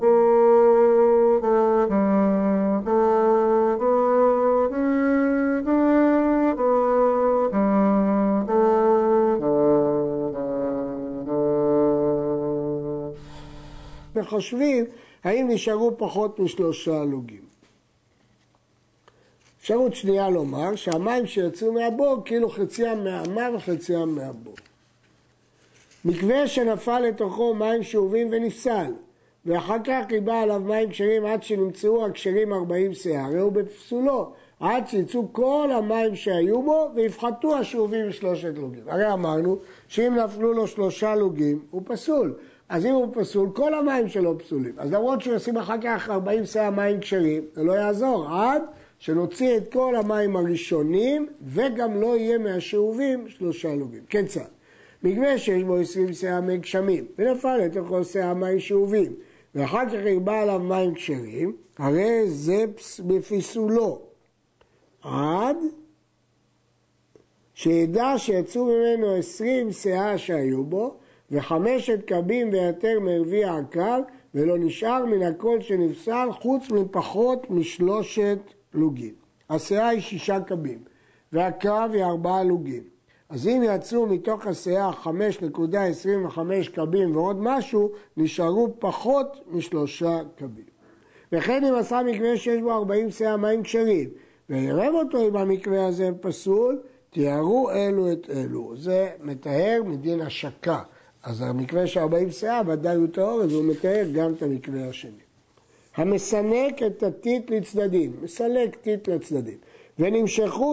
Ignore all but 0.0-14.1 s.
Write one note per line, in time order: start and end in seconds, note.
0.00 1.41 A#3
1.41 1.87 A3
1.88 2.82 G3
2.84 3.78 A3
3.78 4.69 B3
4.69 5.63 C#4
5.64 6.56 D4
6.56 7.50 B3
7.51 8.45 G3
8.46 9.38 A3
9.38 10.31 D3
10.31 11.25 C#3
11.25 13.12 D3